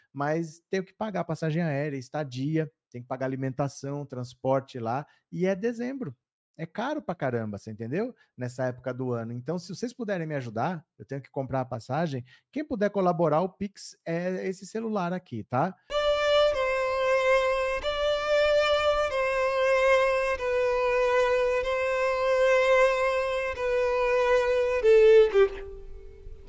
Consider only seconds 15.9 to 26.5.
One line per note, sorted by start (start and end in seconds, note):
15.90 16.53 D5
16.53 17.81 C5
17.82 19.10 D5
19.10 20.38 C5
20.38 21.63 B4
21.63 23.55 C5
23.56 24.82 B4
24.82 25.30 A4
25.32 25.48 G4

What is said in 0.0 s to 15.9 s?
mas tenho que pagar passagem aérea, estadia, tenho que pagar alimentação, transporte lá, e é dezembro. É caro pra caramba, você entendeu? Nessa época do ano. Então, se vocês puderem me ajudar, eu tenho que comprar a passagem. Quem puder colaborar, o Pix é esse celular aqui, tá?